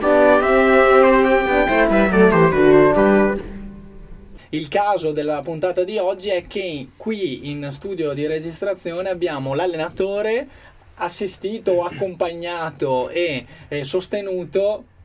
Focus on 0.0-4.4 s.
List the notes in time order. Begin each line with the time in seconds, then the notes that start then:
0.00 B3 D4 G4 D5
0.40 C4 E5
1.03 C5
1.24 G5
1.46 B3 D4
1.66 A3 E4 C5
1.89 G3 B4 E5
2.08 F#3 A3 A4 D5
2.31 E3 G4 C5
2.51 D3 D4 F#4 B4
2.72 C5
2.94 G3 G4 B4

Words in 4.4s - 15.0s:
Il caso della puntata di oggi è che qui in studio di registrazione abbiamo l'allenatore assistito, accompagnato e eh, sostenuto